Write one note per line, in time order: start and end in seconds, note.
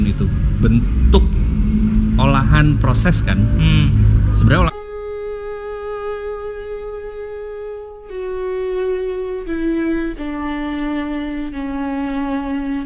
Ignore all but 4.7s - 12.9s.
4.70 8.09 G#4
8.09 9.46 F#4
9.46 10.14 E4
10.18 11.52 D4
11.52 12.86 C#4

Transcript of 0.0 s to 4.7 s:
itu. Bentuk olahan proses kan. Hmm. sebenarnya